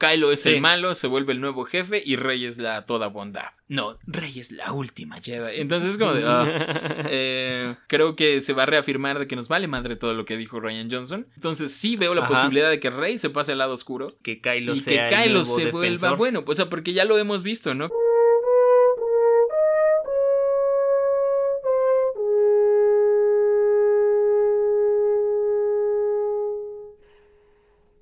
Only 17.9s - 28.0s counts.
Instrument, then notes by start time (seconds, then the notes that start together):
horn
17.90 A#4
18.42 B4
18.97 A#4
19.50 D#5
20.04 C#5
21.63 C5
22.15 G#4